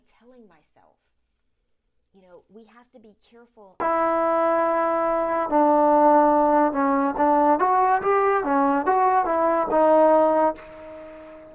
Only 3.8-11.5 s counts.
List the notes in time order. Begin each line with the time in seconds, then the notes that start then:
3.80 E4
5.49 D4
6.72 C#4
7.17 D4
7.59 F#4
8.01 G4
8.43 C#4
8.86 F#4
9.25 E4
9.70 D#4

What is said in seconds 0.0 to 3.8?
telling myself? You know, we have to be careful